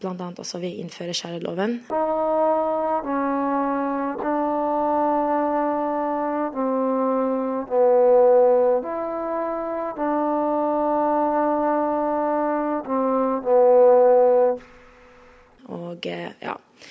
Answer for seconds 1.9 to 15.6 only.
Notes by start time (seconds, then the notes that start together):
1.90 D#4
3.02 C#4
4.22 D4
6.52 C4
7.66 B3
8.82 E4
9.95 D4
12.85 C4
13.42 B3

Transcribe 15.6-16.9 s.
Og eh, ja,